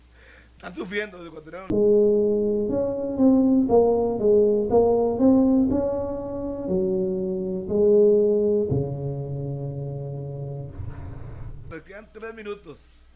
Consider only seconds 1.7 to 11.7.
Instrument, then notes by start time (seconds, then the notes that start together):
tuba
1.70 G#3
2.69 C#4
3.17 C4
3.69 A#3
4.18 G#3
4.70 A#3
5.19 C4
5.70 C#4
6.68 F#3
7.69 G#3
8.70 C#3